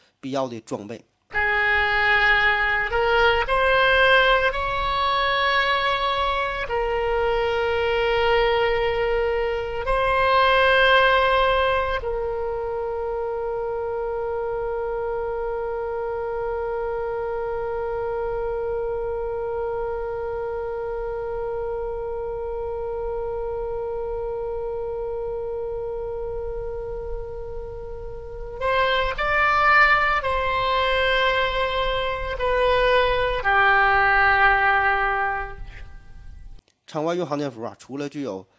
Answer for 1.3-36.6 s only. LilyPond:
\new Staff \with { instrumentName = "oboe" } { \time 4/4 \tempo 4 = 56 gis'4. ais'8 c''4 cis''4~ | cis''4 ais'2. | c''2 ais'2~ | ais'1~ |
ais'1~ | ais'1~ | ais'4. c''8 d''4 c''4~ | c''4 b'4 g'2 | }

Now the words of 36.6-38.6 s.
舱外用航天服啊，除了具有